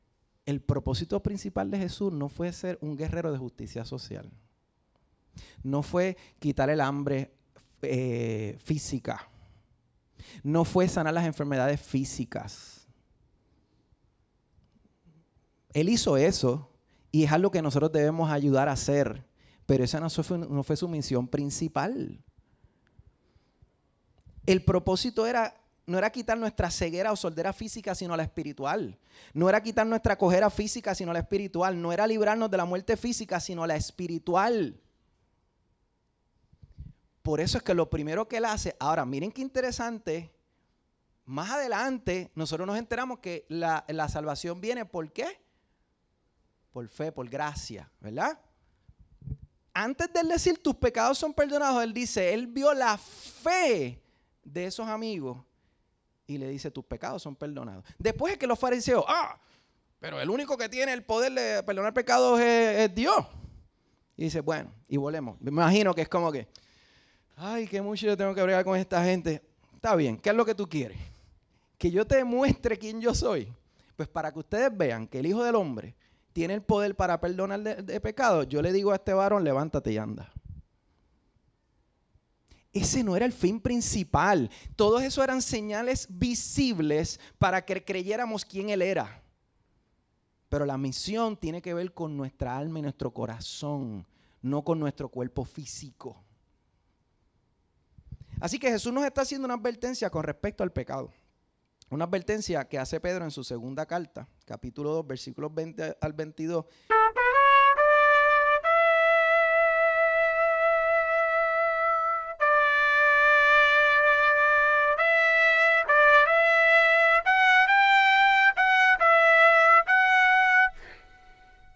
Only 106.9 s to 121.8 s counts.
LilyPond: \new Staff \with { instrumentName = "trumpet" } { \time 4/4 \tempo 4 = 139 a'8 b'8 cis''4 d''2 | e''1~ | e''1~ | e''8. d''2.~ d''16~ |
d''2~ d''8. e''4~ e''16~ | e''8. d''4 e''2~ e''16 | fis''4 g''2 fis''4 | e''2 fis''2 | }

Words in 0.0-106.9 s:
El propósito principal de Jesús no fue ser un guerrero de justicia social. No fue quitar el hambre eh, física. No fue sanar las enfermedades físicas. Él hizo eso y es algo que nosotros debemos ayudar a hacer. Pero esa no fue, su misión principal. El propósito era no era quitar nuestra ceguera o soldera física, sino la espiritual. No era quitar nuestra cojera física, sino la espiritual. No era librarnos de la muerte física, sino la espiritual. Por eso es que lo primero que él hace, ahora miren qué interesante, más adelante nosotros nos enteramos que la, salvación viene por qué? Por fe, por gracia, ¿verdad? Antes de él decir tus pecados son perdonados, él dice, él vio la fe de esos amigos y le dice, tus pecados son perdonados. Después es que los fariseos, ah, pero el único que tiene el poder de perdonar pecados es, Dios. Y dice, bueno, y volvemos. Me imagino que es como que, ay, qué mucho yo tengo que bregar con esta gente. Está bien, ¿qué es lo que tú quieres? Que yo te muestre quién yo soy. Pues para que ustedes vean que el Hijo del Hombre tiene el poder para perdonar de, de pecado, yo le digo a este varón, levántate y anda. Ese no era el fin principal. Todos eso eran señales visibles para que creyéramos quién Él era. Pero la misión tiene que ver con nuestra alma y nuestro corazón, no con nuestro cuerpo físico. Así que Jesús nos está haciendo una advertencia con respecto al pecado. Una advertencia que hace Pedro en su segunda carta, capítulo 2, versículos 20 al 22.